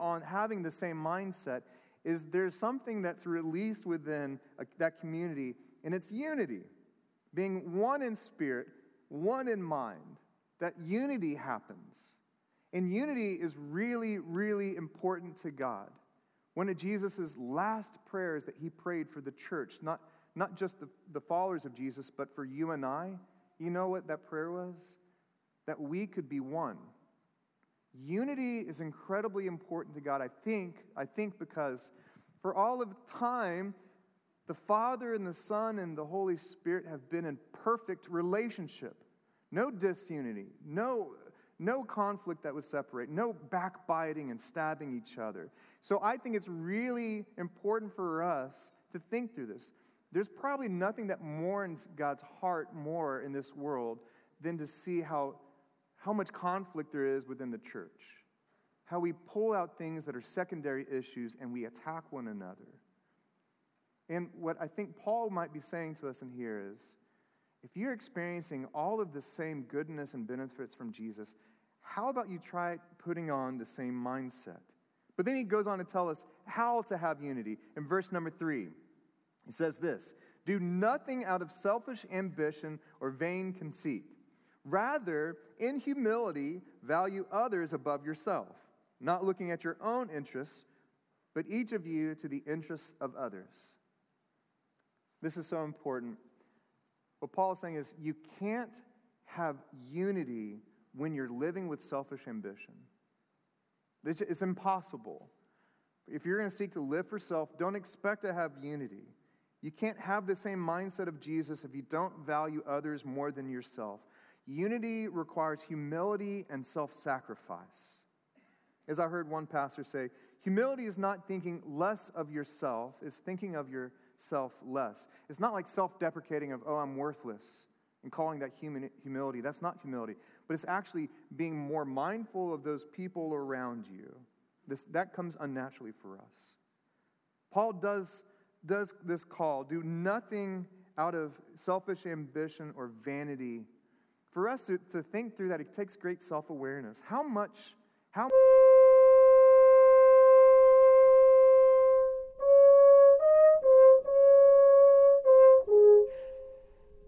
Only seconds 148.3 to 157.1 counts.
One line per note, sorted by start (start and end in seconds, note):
148.30 152.38 C5
152.39 153.19 C#5
153.19 153.60 D#5
153.62 154.03 C5
154.04 155.23 C#5
155.23 155.64 C5
155.67 156.08 G#4